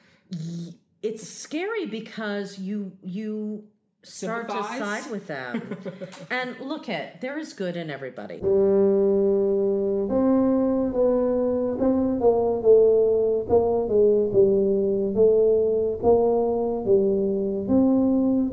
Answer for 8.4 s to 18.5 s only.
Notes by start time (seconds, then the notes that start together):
8.41 G3
10.08 C4
10.93 B3
11.79 C4
12.20 A#3
12.61 A3
13.49 A#3
13.88 G#3
14.32 G3
15.14 A3
16.02 A#3
16.85 G3
17.68 C4